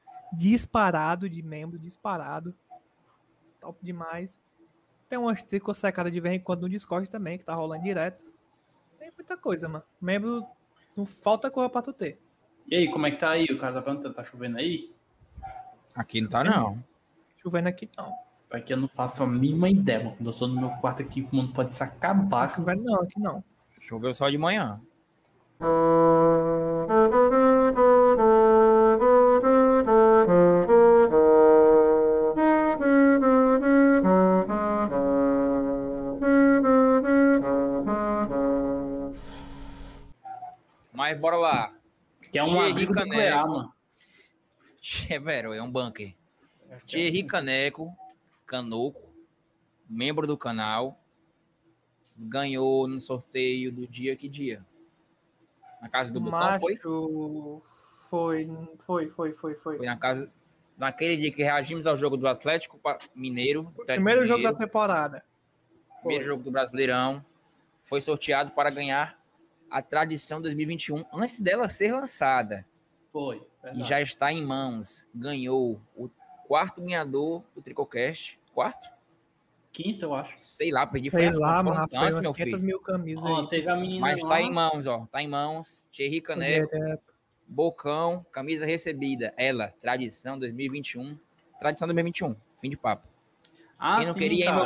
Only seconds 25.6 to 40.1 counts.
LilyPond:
\new Staff \with { instrumentName = "bassoon" } { \time 4/4 \tempo 4 = 142 e2. a8 b8 | c'4 b4 a2 | b4 c'4 a4 f4 | ais4 dis2. |
dis'4 cis'4 c'4 cis'4 | fis4 gis4 cis2~ | cis4 cis'4 c'4 cis'4 | cis4 gis4 cis2 | }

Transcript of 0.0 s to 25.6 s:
disparado de membro, disparado. Top demais. Tem umas tricô secadas de vez em quando no Discord também, que tá rolando direto. Tem muita coisa, mano. Membro, não falta coisa pra tu ter. E aí, como é que tá aí? O cara tá perguntando, tá chovendo aí? Aqui não tá, não. Chovendo aqui não. Aqui eu não faço a mínima ideia, mano. Quando eu sou no meu quarto aqui, o mundo pode se acabar. Tá chovendo não, aqui não. Choveu só de manhã.